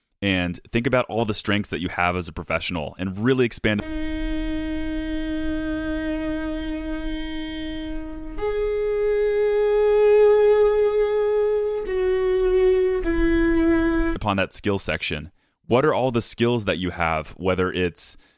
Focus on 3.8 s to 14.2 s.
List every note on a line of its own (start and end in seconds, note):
3.80 8.37 D#4
8.37 11.83 G#4
11.86 13.02 F#4
13.04 14.16 E4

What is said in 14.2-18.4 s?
upon that skill section. What are all the skills that you have, whether it's